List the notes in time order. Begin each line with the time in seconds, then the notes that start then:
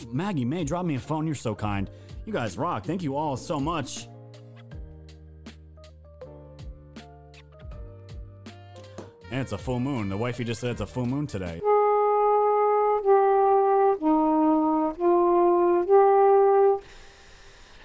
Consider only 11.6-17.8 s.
11.60 G#4
13.00 G4
13.97 D#4
14.95 F4
15.85 G4